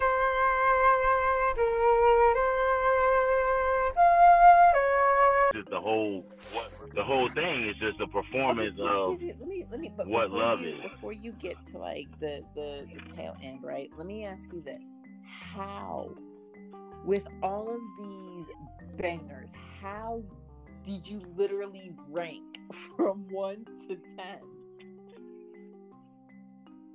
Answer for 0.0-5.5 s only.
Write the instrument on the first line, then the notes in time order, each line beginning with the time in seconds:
flute
0.00 C5
1.56 A#4
2.34 C5
3.95 F5
4.73 C#5